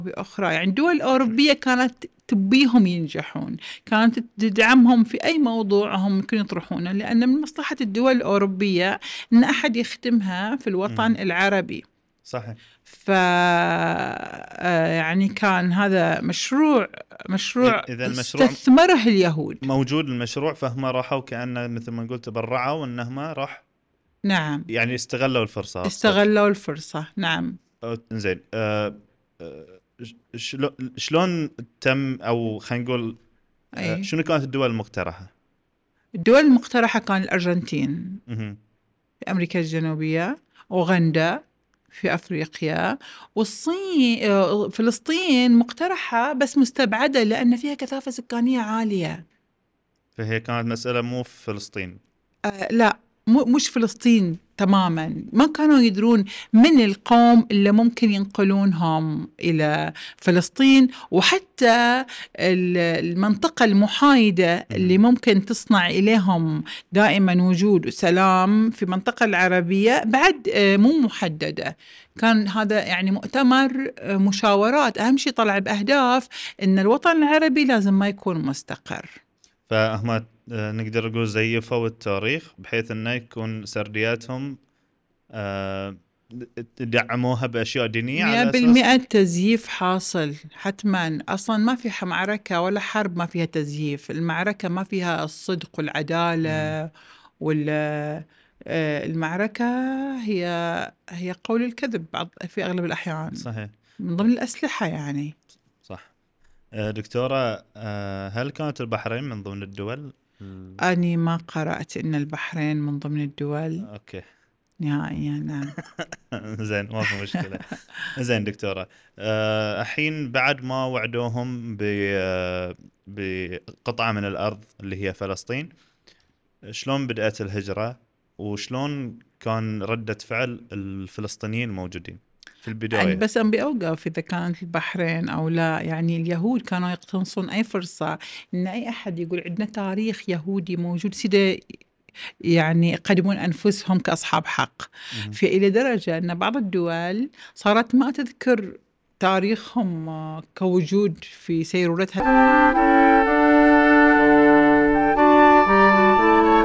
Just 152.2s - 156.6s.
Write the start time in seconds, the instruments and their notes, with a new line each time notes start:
152.20 clarinet C4, bassoon C4, oboe G4, flute A5
152.47 clarinet D4
152.71 bassoon C#4, clarinet E4, oboe A4, flute G5
153.24 clarinet D4, bassoon D4, flute F#5
154.17 bassoon D3
154.94 flute G5
155.14 bassoon D4, clarinet F#4, oboe D5, flute A5
155.65 bassoon G3, clarinet G4, flute A#5
155.91 clarinet F#4, flute A5
156.16 bassoon A3, clarinet E4
156.43 oboe C#5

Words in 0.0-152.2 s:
بأخرى يعني دول أوروبية كانت تبيهم ينجحون كانت تدعمهم في أي موضوع هم ممكن يطرحونه لأن من مصلحة الدول الأوروبية أن أحد يخدمها في الوطن. العربي صحيح ف آه، يعني كان هذا مشروع مشروع إذا المشروع- استثمره اليهود موجود المشروع فهم راحوا كأنه مثل ما قلت تبرعوا إنهم راح نعم يعني استغلوا الفرصة. استغلوا الفرصة نعم زين آه، آه، شلون تم أو خلينا نقول آه، أي. شنو كانت الدول المقترحة؟ الدول المقترحة كان. في أمريكا الجنوبية أوغندا في أفريقيا. والصين آه، فلسطين مقترحة بس مستبعدة لأن فيها كثافة سكانية عالية. فهي كانت مسألة مو في فلسطين. آه لا مو مش فلسطين. تماما. ما كانوا يدرون من القوم اللي ممكن ينقلونهم إلى فلسطين وحتى ال- المنطقة المحايدة اللي ممكن تصنع إليهم دائما وجود وسلام في المنطقة العربية بعد آه، مو محددة. كان هذا يعني مؤتمر آه، مشاورات. أهم شيء طلع بأهداف أن الوطن العربي لازم ما يكون مستقر. آه، نقدر نقول زيفوا التاريخ بحيث إنه يكون سردياتهم آه، دعموها بأشياء دينية على مئة أساس بالمئة تزييف حاصل حتما. أصلا ما في معركة ولا حرب ما فيها تزييف المعركة ما فيها الصدق والعدالة وال آه، المعركة هي هي قول الكذب بعض في أغلب الأحيان. صحيح. من ضمن الأسلحة يعني. صح. آه، دكتورة آه، هل كانت البحرين من ضمن الدول؟ أني ما قرأت أن البحرين من ضمن الدول. أوكي. نهائيا نعم. زين ما في مشكلة. زين دكتورة. آه، الحين بعد ما وعدوهم ب آه، بقطعة من الأرض اللي هي فلسطين شلون بدأت الهجرة؟ وشلون كان ردة فعل الفلسطينيين الموجودين في يعني البداية بس أن بأوقف إذا كانت البحرين أو لا يعني اليهود كانوا يقتنصون أي فرصة إن أي أحد يقول عندنا تاريخ يهودي موجود سيدا يعني يقدمون أنفسهم كأصحاب حق. في إلى درجة أن بعض الدول صارت ما تذكر تاريخهم آه، كوجود في سيرورتها